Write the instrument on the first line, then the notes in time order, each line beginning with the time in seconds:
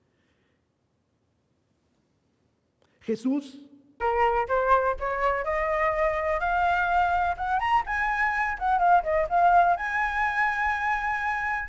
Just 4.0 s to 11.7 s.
flute
4.00 A#4
4.48 C5
4.99 C#5
5.44 D#5
6.40 F5
7.37 F#5
7.59 A#5
7.86 G#5
8.58 F#5
8.78 F5
9.03 D#5
9.29 F5
9.76 G#5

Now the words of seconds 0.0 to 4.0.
Jesús